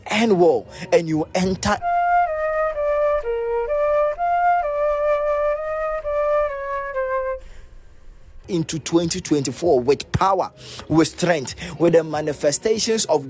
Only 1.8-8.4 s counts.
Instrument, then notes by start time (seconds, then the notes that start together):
flute
1.80 F5
2.26 D#5
2.74 D5
3.23 A#4
3.67 D5
4.17 F5
4.62 D5
5.55 D#5
6.03 D5
6.49 C#5
6.93 C5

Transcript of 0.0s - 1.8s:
end well and you enter